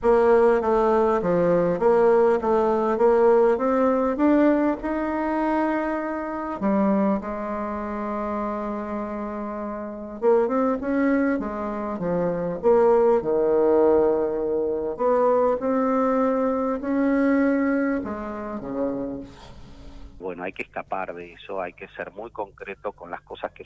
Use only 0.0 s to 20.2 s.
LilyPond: \new Staff \with { instrumentName = "bassoon" } { \time 4/4 \tempo 4 = 100 ais4 a4 f4 ais4 | a4 ais4 c'4 d'4 | dis'2. g4 | gis1~ |
gis4 ais8 c'8 cis'4 gis4 | f4 ais4 dis2~ | dis4 b4 c'2 | cis'2 gis4 cis4 | }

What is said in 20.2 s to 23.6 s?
Bueno, hay que escapar de eso, hay que ser muy concreto con las cosas que